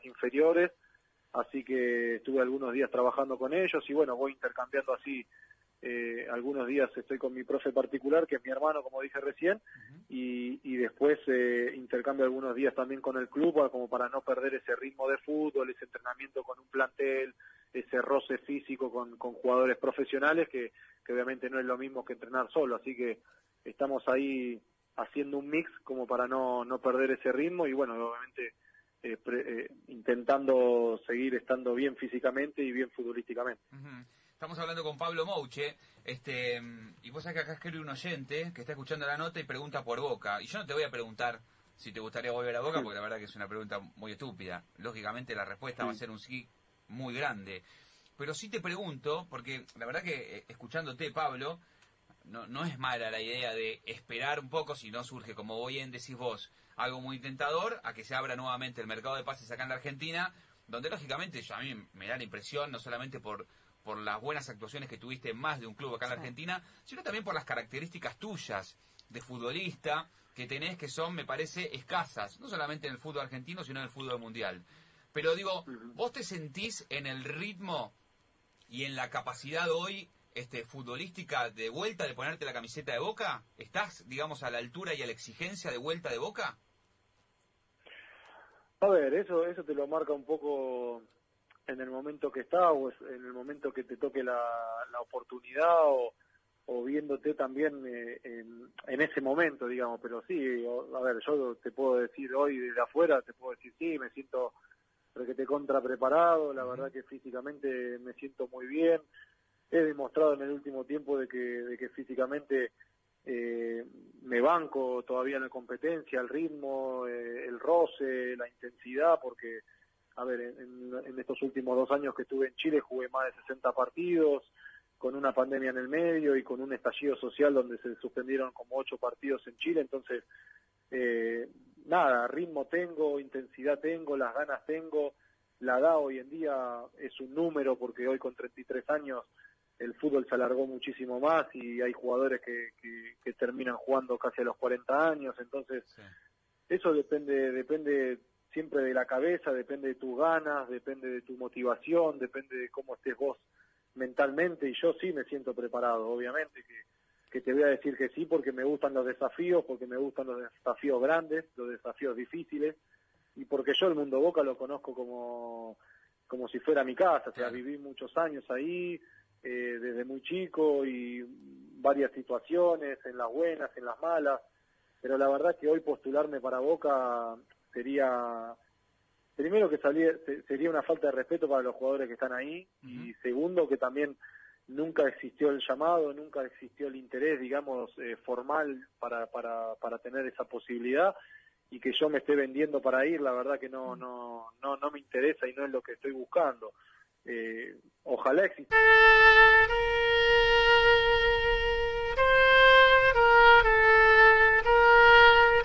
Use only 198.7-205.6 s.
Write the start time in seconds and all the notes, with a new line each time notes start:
198.71 A4
199.68 A#4
202.17 C5
203.14 A#4
203.63 A4
204.64 A#4